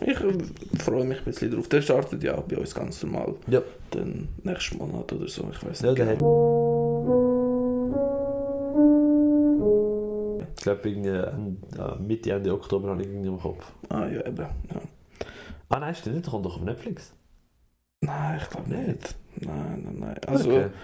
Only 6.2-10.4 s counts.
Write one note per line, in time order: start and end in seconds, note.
6.20 7.05 A#3
7.06 7.90 B3
7.91 8.74 C#4
8.74 9.58 D4
9.59 10.40 G#3